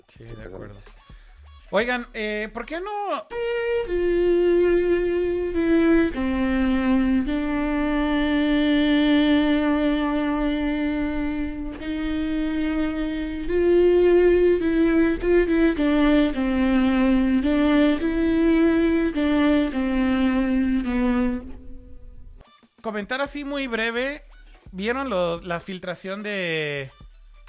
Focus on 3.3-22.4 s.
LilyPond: \new Staff \with { instrumentName = "viola" } { \time 4/4 \tempo 4 = 106 ais'4 f'2. | e'4 c'2 d'4~ | d'1~ | d'2. dis'4~ |
dis'2 f'2 | e'4 f'8 e'8 d'4 c'4~ | c'4 d'4 e'2 | d'4 c'2 b4 | }